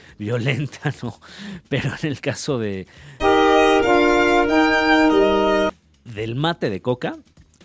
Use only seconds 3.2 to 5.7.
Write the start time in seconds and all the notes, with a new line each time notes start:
3.20 D#4 G4 A#4 D#5
3.82 D4 F4 F5
4.46 D#4 G5
5.09 G3 D#5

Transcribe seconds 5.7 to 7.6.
del mate de coca,